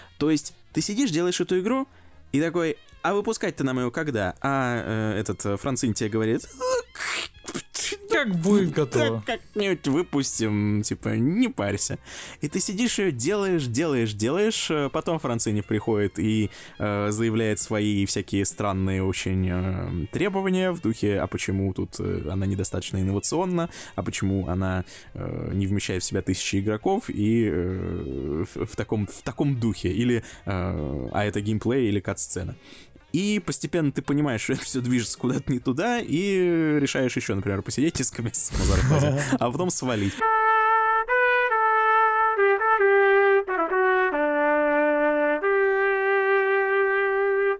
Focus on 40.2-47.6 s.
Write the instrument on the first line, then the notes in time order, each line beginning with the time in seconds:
trumpet
40.20 A4
41.08 B4
41.50 A4
42.37 G4
42.59 A4
42.79 G4
43.48 F#4
43.57 E4
43.71 F#4
44.12 D4
45.41 G4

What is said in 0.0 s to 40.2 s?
То есть ты сидишь, делаешь эту игру, и такой, а выпускать-то нам ее когда? А э, этот э, Францин тебе говорит, Как будет готово. как-нибудь выпустим, типа, не парься. И ты сидишь ее делаешь, делаешь, делаешь, э, потом Францини приходит и э, заявляет свои всякие странные очень э, требования в духе, а почему тут э, она недостаточно инновационна, а почему она э, не вмещает в себя тысячи игроков и э, в, в таком, в таком духе, или э, а это геймплей или кат-сцена. И постепенно ты понимаешь, что это все движется куда-то не туда, и решаешь еще, например, посидеть несколько месяцев на зарплате, а потом свалить.